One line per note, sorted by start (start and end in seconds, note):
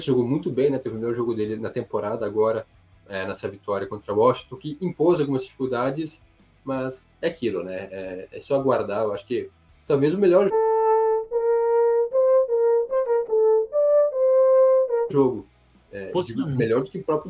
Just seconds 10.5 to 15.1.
10.50 11.28 A4
11.31 12.11 A#4
12.11 12.48 C5
12.48 12.88 A#4
12.89 13.06 C5
13.06 13.26 A#4
13.28 13.68 A4
13.71 14.11 D5
14.11 14.88 C5
14.88 15.08 A#4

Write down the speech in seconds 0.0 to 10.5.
jogou muito bem, né? Teve o melhor jogo dele na temporada agora, é, nessa vitória contra Washington, que impôs algumas dificuldades mas é aquilo, né? É, é só aguardar. Eu acho que talvez o melhor